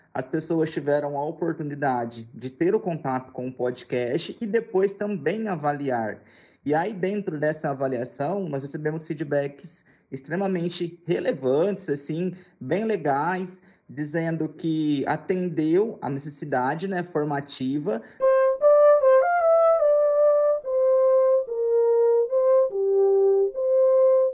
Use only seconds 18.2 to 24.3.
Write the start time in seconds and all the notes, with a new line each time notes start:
18.20 C5
18.60 D5
19.01 C5
19.21 F5
19.40 E5
19.79 D5
20.64 C5
21.47 A#4
22.29 C5
22.70 G4
23.54 C5